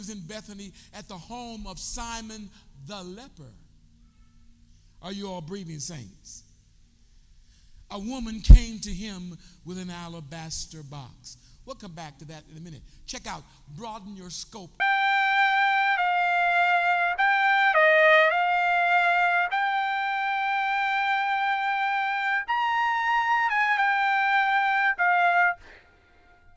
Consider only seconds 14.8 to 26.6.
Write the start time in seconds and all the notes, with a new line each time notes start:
14.80 G5
15.97 F5
17.17 G5
17.74 D#5
18.30 F5
19.51 G5
22.47 A#5
23.49 G#5
23.77 G5
24.98 F5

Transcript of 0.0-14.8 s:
was in Bethany at the home of Simon the leper, are you all breathing saints? A woman came to him with an alabaster box. We'll come back to that in a minute. Check out, broaden your scope